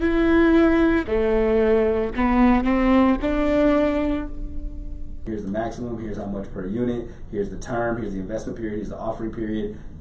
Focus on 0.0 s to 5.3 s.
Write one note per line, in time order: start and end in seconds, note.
0.00 1.05 E4
1.07 2.12 A3
2.15 2.63 B3
2.63 3.16 C4
3.21 4.26 D4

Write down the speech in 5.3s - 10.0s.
Here's the maximum. Here's how much per unit. Here's the term. Here's the investment period. Here's the offering period.